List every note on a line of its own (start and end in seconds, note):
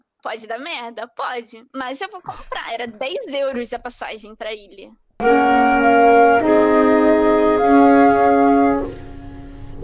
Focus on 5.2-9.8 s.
5.20 6.40 A#3
5.20 6.39 C#4
5.20 6.42 A#4
5.20 5.80 F#5
5.81 6.41 F5
6.39 7.61 C4
6.39 7.59 D#4
6.39 8.84 G#4
6.39 7.57 D#5
7.57 8.81 C#4
7.57 8.77 F5
7.64 8.84 C#4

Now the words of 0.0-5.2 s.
pode dar merda? Pode, mas eu vou comprar. Era 10 euros a passagem pra ilha.